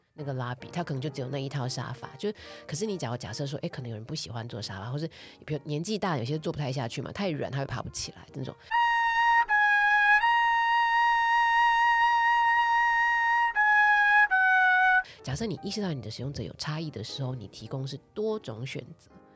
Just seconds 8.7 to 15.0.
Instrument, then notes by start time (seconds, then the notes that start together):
trumpet
8.70 A#5
9.47 G#5
10.20 A#5
13.54 G#5
14.29 F#5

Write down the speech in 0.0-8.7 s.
那个拉比，他可能就只有那一套沙发，就可是你假如假设说，哎，可能有人不喜欢坐沙发，或是比如年纪大，有些坐不太下去嘛，太软他会爬不起来那种。